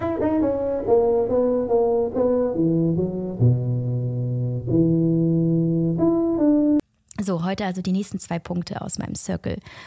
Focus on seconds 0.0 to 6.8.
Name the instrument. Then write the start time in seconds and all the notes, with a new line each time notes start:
tuba
0.00 E4
0.21 D#4
0.41 C#4
0.87 A#3
1.28 B3
1.68 A#3
2.15 B3
2.55 E3
2.96 F#3
3.39 B2
4.69 E3
5.98 E4
6.38 D4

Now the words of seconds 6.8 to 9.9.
So, heute also die nächsten zwei Punkte aus meinem Circle